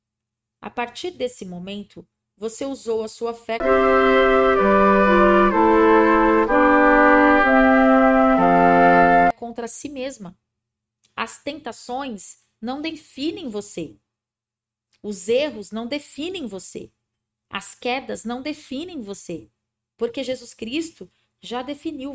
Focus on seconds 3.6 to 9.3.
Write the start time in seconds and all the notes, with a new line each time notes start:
3.60 C4 G4 C5 E5
4.55 G3 B4 D5
5.06 F4
5.50 A3 E4 A4 C5
6.46 B3 D4 G4 D5
7.42 C4 E5
8.36 F3 A4 F5